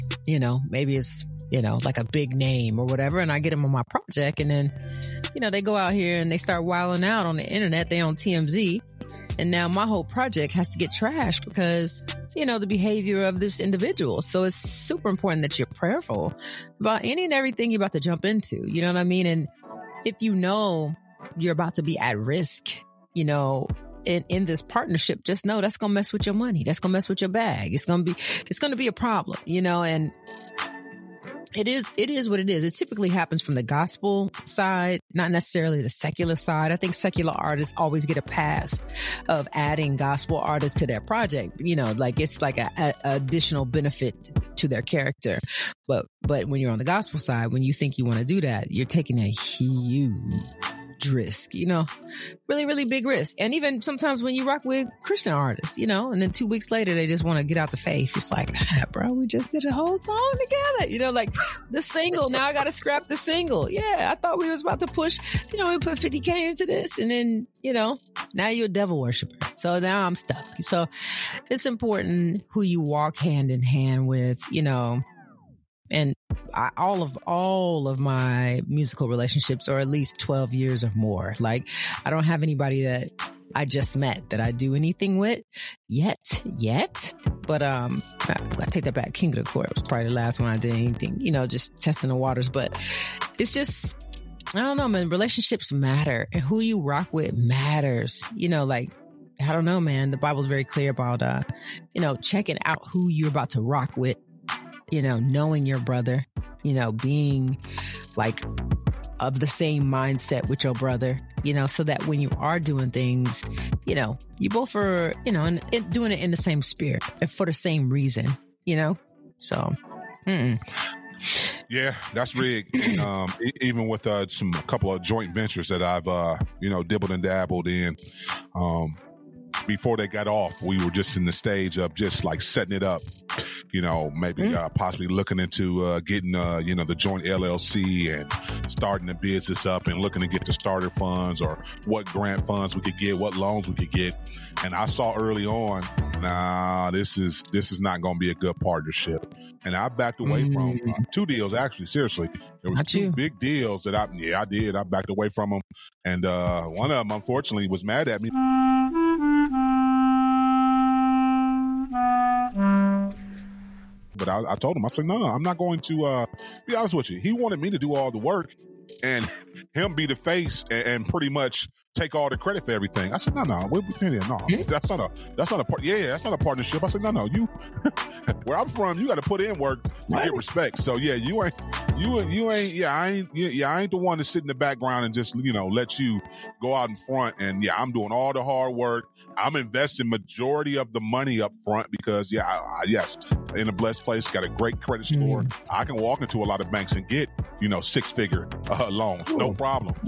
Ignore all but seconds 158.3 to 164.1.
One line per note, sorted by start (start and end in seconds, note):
158.30 158.90 C4
158.90 159.17 E4
159.17 159.47 D4
159.49 161.89 C4
161.89 162.50 B3
162.51 163.12 G3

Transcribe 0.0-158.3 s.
You know, maybe it's, you know, like a big name or whatever. And I get them on my project. And then, you know, they go out here and they start wilding out on the internet. They on TMZ. And now my whole project has to get trashed because, you know, the behavior of this individual. So it's super important that you're prayerful about any and everything you're about to jump into. You know what I mean? And if you know you're about to be at risk, you know, in, in this partnership, just know that's going to mess with your money. That's going to mess with your bag. It's going to be, it's going to be a problem, you know, and it is, it is what it is. It typically happens from the gospel side, not necessarily the secular side. I think secular artists always get a pass of adding gospel artists to their project. You know, like it's like a, a additional benefit to their character. But, but when you're on the gospel side, when you think you want to do that, you're taking a huge risk, you know, really, really big risk. And even sometimes when you rock with Christian artists, you know, and then two weeks later, they just want to get out the faith. It's like, ah, bro, we just did a whole song together, you know, like the single. Now I got to scrap the single. Yeah. I thought we was about to push, you know, we put 50k into this and then, you know, now you're a devil worshiper. So now I'm stuck. So it's important who you walk hand in hand with, you know, and I, all of all of my musical relationships are at least 12 years or more. Like I don't have anybody that I just met that I do anything with yet, yet. But um, I, I take that back. King of the Court was probably the last one I did anything. You know, just testing the waters. But it's just I don't know, man. Relationships matter, and who you rock with matters. You know, like I don't know, man. The Bible's very clear about uh, you know, checking out who you're about to rock with you know, knowing your brother, you know, being like of the same mindset with your brother, you know, so that when you are doing things, you know, you both are, you know, and, and doing it in the same spirit and for the same reason, you know? So, mm-mm. Yeah, that's. And, um, even with uh, some a couple of joint ventures that I've uh, you know dibbled and dabbled in. Um, before they got off, we were just in the stage of just like setting it up. You know, maybe uh, possibly looking into uh, getting uh, you know the joint LLC and starting the business up and looking to get the starter funds or what grant funds we could get, what loans we could get. And I saw early on, nah, this is this is not going to be a good partnership. And I backed away from uh, two deals actually. Seriously, there was Not two you. big deals that I yeah I did. I backed away from them, and uh, one of them unfortunately was mad at me.